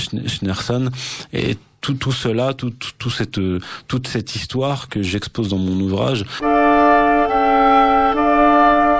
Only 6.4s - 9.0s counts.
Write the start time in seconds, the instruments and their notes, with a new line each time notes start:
6.40 bassoon D4, clarinet A4, oboe D5, flute F5
7.27 bassoon C#4, oboe E5, flute G5
8.12 bassoon D4, oboe D5, flute F5